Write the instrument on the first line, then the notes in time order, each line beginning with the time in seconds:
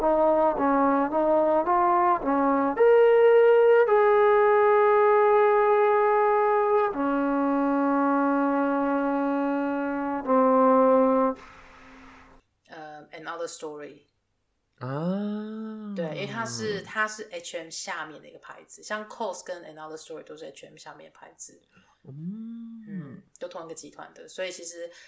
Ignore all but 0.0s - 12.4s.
trombone
0.00 D#4
0.58 C#4
1.10 D#4
1.65 F4
2.21 C#4
2.76 A#4
3.86 G#4
6.93 C#4
10.24 C4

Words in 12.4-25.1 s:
呃 Another Story 啊，对，因为它是它是 H&M 下面的一个牌子，像 COS 跟 Another Story 都是 H&M 下面的牌子，嗯嗯，都同一个集团的，所以其实